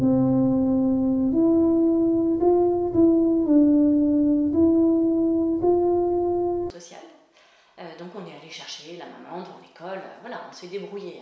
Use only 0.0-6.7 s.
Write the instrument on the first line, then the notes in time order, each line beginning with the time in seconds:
tuba
0.00 C4
1.32 E4
2.40 F4
2.94 E4
3.45 D4
4.53 E4
5.62 F4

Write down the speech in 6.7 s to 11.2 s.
social. Euh, donc on est allé chercher la maman devant l'école, voilà, on s'est débrouillé.